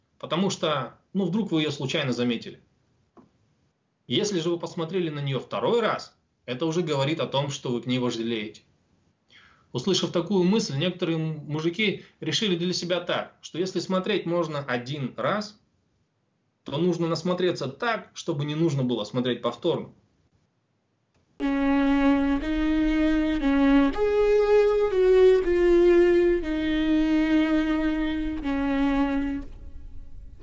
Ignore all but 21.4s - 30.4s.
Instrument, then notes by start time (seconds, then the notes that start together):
viola
21.40 C#4
22.41 D#4
23.40 C#4
23.94 G#4
24.91 F#4
25.44 F4
26.41 D#4
28.41 C#4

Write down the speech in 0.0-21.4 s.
Потому что, ну, вдруг вы ее случайно заметили. Если же вы посмотрели на нее второй раз, это уже говорит о том, что вы к ней вожделеете. Услышав такую мысль, некоторые мужики решили для себя так, что если смотреть можно один раз, то нужно насмотреться так, чтобы не нужно было смотреть повторно.